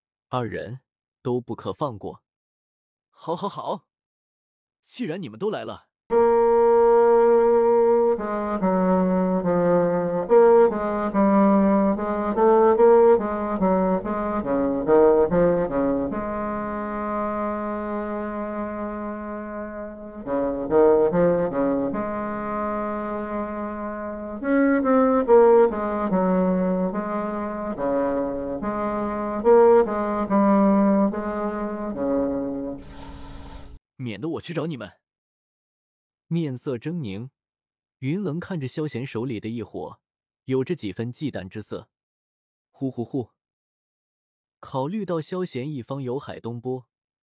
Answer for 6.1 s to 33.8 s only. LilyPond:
\new Staff \with { instrumentName = "bassoon" } { \time 4/4 \tempo 4 = 72 ais2~ ais8 gis8 fis4 | f4 ais8 gis8 g4 gis8 a8 | ais8 gis8 fis8 gis8 cis8 dis8 f8 cis8 | gis1~ |
gis4 cis8 dis8 f8 cis8 gis4~ | gis2 cis'8 c'8 ais8 gis8 | fis4 gis4 cis4 gis4 | ais8 gis8 g4 gis4 cis4 | }